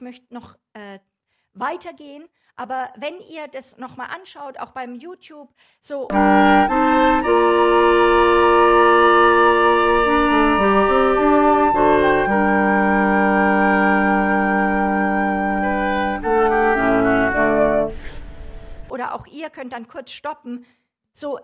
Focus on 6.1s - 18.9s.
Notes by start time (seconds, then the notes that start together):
6.10 G3 D4 A#4 G5
6.68 C4 D#4 C5 A5
7.21 A#3 F4 D5 A#5
10.04 D4
10.30 A3
10.57 G3 G4
10.88 C4
11.14 D4 A5
11.72 D3 F#4 C5
12.01 G5
12.26 G3 D4 A#4
15.62 B4
16.22 A3 A4 F#5
16.49 G4
16.74 A2 C#4 E5
17.03 F#4
17.32 D3 A3 D5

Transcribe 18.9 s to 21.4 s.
oder auch ihr könnt dann kurz stoppen, So,